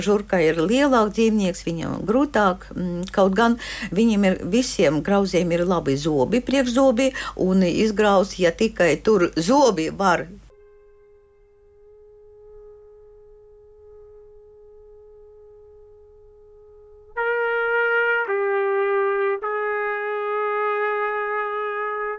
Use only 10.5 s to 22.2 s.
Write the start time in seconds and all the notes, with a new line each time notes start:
10.50 G#4
17.15 A#4
18.28 G4
19.41 G#4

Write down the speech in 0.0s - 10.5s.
žurka ir lielāks dzīvnieks, viņam grūtāk. Mm, kaut gan viņiem ir visiem grauziem ir labi zobi, priekšzobi, un izgrauz, ja tikai tur zobi var